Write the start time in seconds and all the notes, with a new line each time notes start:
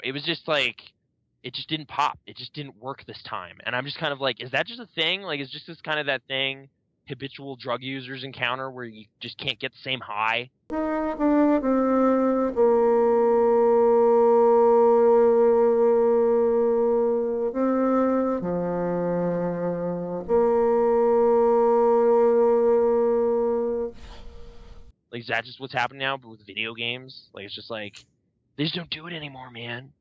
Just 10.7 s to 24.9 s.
10.70 D#4
11.18 D4
11.60 C4
12.55 A#3
17.52 C4
18.41 F3
20.27 A#3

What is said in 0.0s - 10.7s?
It was just like it just didn't pop. It just didn't work this time, and I'm just kind of like, is that just a thing? Like, is just this kind of that thing habitual drug users encounter where you just can't get the same high?